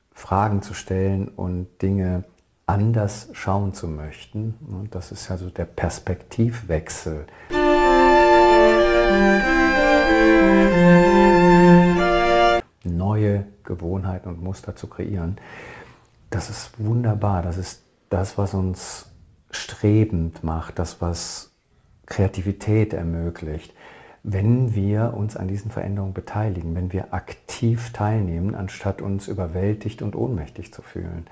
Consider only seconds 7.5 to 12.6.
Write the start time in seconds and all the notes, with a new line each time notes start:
7.50 D4 F4 D5 A5
7.83 C4
8.19 A#3
8.48 A3
8.78 A#3 G5
9.08 G3
9.42 C4 E4 C5
9.75 A#3 D4
10.05 A3 E4
10.40 G3
10.71 F3 F4 A5
11.03 G3
11.33 F3
11.96 A#3 D5 F5